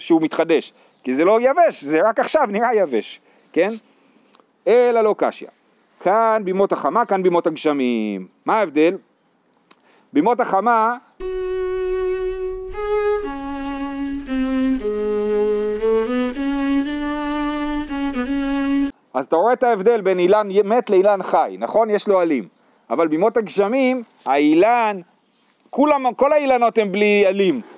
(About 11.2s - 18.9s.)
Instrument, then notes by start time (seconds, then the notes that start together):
viola
11.20 F#4
12.73 G#4
13.23 C#4
14.27 C4
14.80 G#3
15.80 A3
16.06 B3
16.35 C#4
16.85 D4
17.89 C#4
18.14 B3
18.25 C#4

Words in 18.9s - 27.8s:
אז אתה רואה את ההבדל בין אילן מת לאילן חי, נכון? יש לו עלים. אבל בימות הגשמים, האילן, כולם, כל האילנות הם בלי עלים.